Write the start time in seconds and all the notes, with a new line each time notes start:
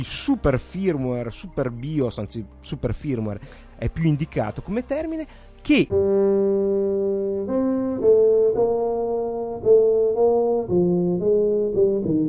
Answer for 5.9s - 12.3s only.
5.90 G3
7.47 C4
8.00 A3
8.55 A#3
9.63 A3
10.15 A#3
10.68 F3
11.19 G#3
11.75 G3
12.04 D#3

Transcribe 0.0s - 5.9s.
super firmware, super BIOS, anzi super firmware è più indicato come termine, che